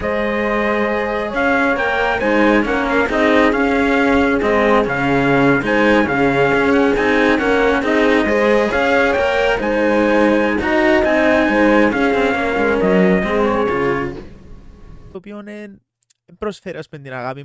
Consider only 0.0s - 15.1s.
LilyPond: <<
  \new Staff \with { instrumentName = "trumpet" } { \time 4/4 \tempo 4 = 136 dis''2. f''4 | g''4 gis''4 fis''8 f''8 dis''4 | f''2 dis''4 f''4~ | f''8. gis''4 f''4. fis''8 gis''16~ |
gis''8. fis''4 dis''2 f''16~ | f''8. g''4 gis''2~ gis''16 | ais''4 gis''2 f''4~ | f''4 dis''4. cis''4. | }
  \new Staff \with { instrumentName = "horn" } { \time 4/4 c''2. cis''4~ | cis''4 c''4 ais'4 gis'4~ | gis'1~ | gis'8. c''4 gis'2~ gis'16~ |
gis'8. ais'4 gis'4 c''4 cis''16~ | cis''4.~ cis''16 c''2~ c''16 | dis''2 c''4 gis'4 | ais'2 gis'2 | }
  \new Staff \with { instrumentName = "cello" } { \time 4/4 gis'1 | ais'4 dis'4 cis'4 dis'4 | cis'2 c'4 cis'4~ | cis'8. dis'4 cis'2 dis'16~ |
dis'8. cis'4 dis'4 gis'4~ gis'16~ | gis'8. ais'4 dis'2~ dis'16 | fis'4 dis'2 cis'4~ | cis'2 c'4 f'4 | }
  \new Staff \with { instrumentName = "cello" } { \time 4/4 gis2. cis'4 | ais4 gis4 ais4 c'4 | cis'2 gis4 cis4~ | cis8. gis4 cis4 cis'4 c'16~ |
c'8. ais4 c'4 gis4 cis'16~ | cis'8. ais4 gis2~ gis16 | dis'4 c'4 gis4 cis'8 c'8 | ais8 gis8 fis4 gis4 cis4 | }
>>